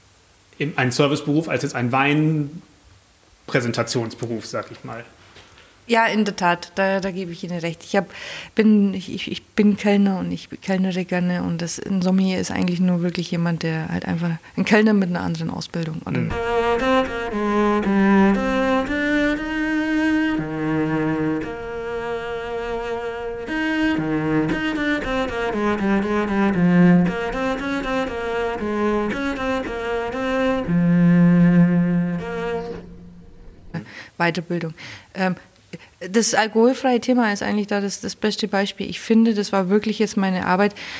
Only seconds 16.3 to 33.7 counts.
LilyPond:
\new Staff \with { instrumentName = "cello" } { \time 4/4 \tempo 4 = 117 ais4 c'8 ais8 gis4 g4 | c'4 d'4 dis'2 | dis2 ais2~ | ais2 dis'4 dis4 |
dis'8 d'8 c'8 ais8 gis8 g8 gis8 g8 | f4 ais8 c'8 cis'8 c'8 ais4 | gis4 cis'8 c'8 ais4 c'4 | f2. ais4 | }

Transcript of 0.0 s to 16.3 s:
ein Serviceberuf als jetzt ein Weinpräsentationsberuf, sag ich mal. Ja, in der Tat, da, da gebe ich Ihnen recht. Ich, hab, bin, ich, ich bin Kellner und ich kellnere gerne und das, ein Sommelier ist eigentlich nur wirklich jemand, der halt einfach, ein Kellner mit einer anderen Ausbildung oder mhm.